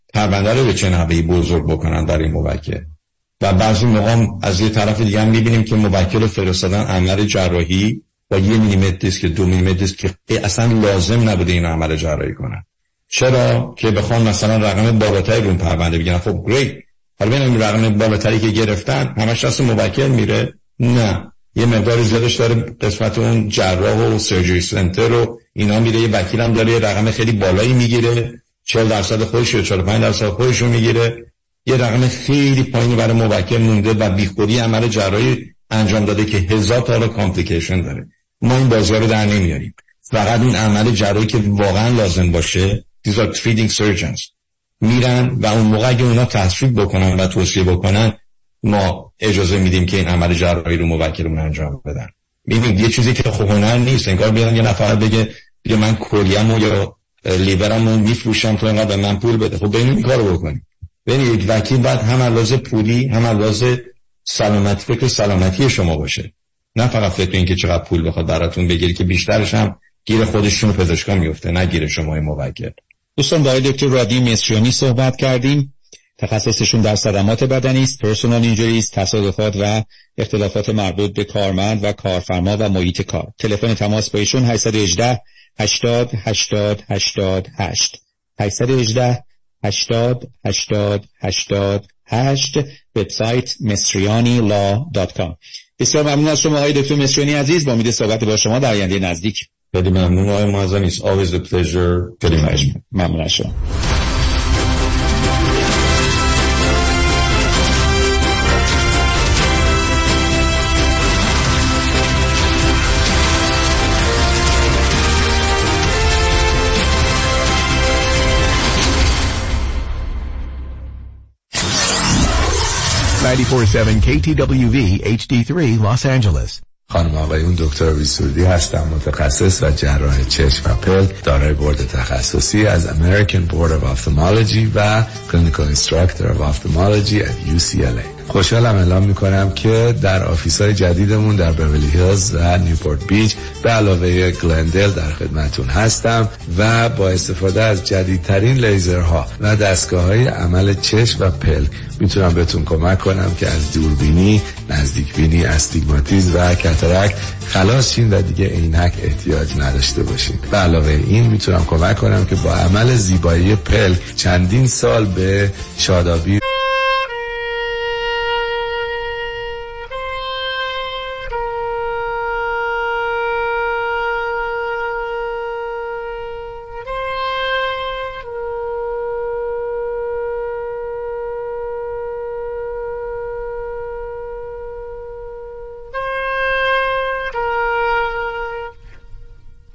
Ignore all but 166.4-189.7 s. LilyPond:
\new Staff \with { instrumentName = "oboe" } { \time 4/4 \tempo 4 = 86 c''4 ais'2.~ | ais'4 c''2 ais'4~ | ais'1~ | ais'2. c''4~ |
c''4 ais'2.~ | ais'1~ | ais'1 | c''2 ais'2 | }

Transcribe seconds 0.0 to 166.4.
پرونده رو به چه نحوی بزرگ بکنن در این موکل. و بعضی موقع از یه طرف دیگه هم می‌بینیم که موکل فرستادن عمل جراحی. با یه میلیمتر دیسک دو میلیمتر دیسک که اصلا لازم نبوده این عمل جراحی کنن چرا؟ که بخوان مثلا رقم بالاتری رو پرونده بگیرن. خب گریت حالا ببینیم رقم بالاتری که گرفتن همش دست موکل میره. نه. یه مقدار زیادش داره قسمت اون جراح و سرجری سنتر و اینا میره یه وکیل هم داره یه رقم خیلی بالایی می‌گیره. 40 درصد خودش و 45 درصد خودش رو می‌گیره. یه رقم خیلی پایینی برای موکل مونده و بیخودی عمل جراحی انجام داده که هزار تا رو کامپلیکیشن داره. ما این بازار رو در نمیاریم. فقط این عمل جراحی که واقعا لازم باشه these are treating surgeons. میرن و اون موقع اگه اونا تصویب بکنن و توصیه بکنن ما اجازه میدیم که این عمل جراحی رو موکلمون انجام بدن. می‌بینید یه چیزی که خب هنر نیست. انگار بیان یه نفر بگه بگه من کلیم یا لیبرم رو میفروشم تو اینقدر به من پول بده. خب بینیم این کارو بکنیم. بین یک وکیل باید هم علاوه پولی هم علاوه سلامتی فکر سلامتی شما باشه. نه فقط فکر این که چقدر پول بخواد براتون بگیری که بیشترش هم گیر خودشون پزشکا میفته نه گیر شما موکل. دوستان با دکتر رادی مصریانی صحبت کردیم. تخصصشون در صدمات بدنی است پرسونال اینجوریز تصادفات و اختلافات مربوط به کارمند و کارفرما و محیط کار. تلفن تماس با ایشون 818 80 80 88 818 80 80 88 وبسایت مصریانی بسیار ممنون از شما های دکتر مصریانی عزیز. با امید صحبت با شما در آینده نزدیک. خیلی ممنون آقای معظمی always a pleasure. خیلی ممنون. شما. 947 KTWV HD3 Los Angeles خانم آقایون دکتر سرودی هستم متخصص و جراح چشم و پلک دارای بورد تخصصی از American Board of Ophthalmology و Clinical Instructor of Ophthalmology at UCLA خوشحالم اعلام می‌کنم که در office های جدیدمون در بورلی هیلز و نیوپورت بیچ به علاوه گلندل در خدمتون هستم و با استفاده از جدیدترین لیزرها و دستگاه های عمل چشم و پلک می‌تونم بهتون کمک کنم که از دوربینی، نزدیک بینی، استیگماتیز و کترک خلاص شین و دیگه عینک احتیاج نداشته باشین. به علاوه این می‌تونم کمک کنم که با عمل زیبایی پلک چندین سال به شادابی